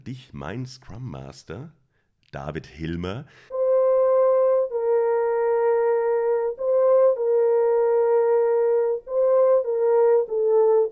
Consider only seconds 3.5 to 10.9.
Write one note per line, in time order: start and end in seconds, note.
3.50 4.70 C5
4.70 6.56 A#4
6.57 7.16 C5
7.16 9.02 A#4
9.06 9.64 C5
9.64 10.26 A#4
10.28 10.90 A4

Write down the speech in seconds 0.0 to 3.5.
dich, mein Scrum Master, David Hilmer.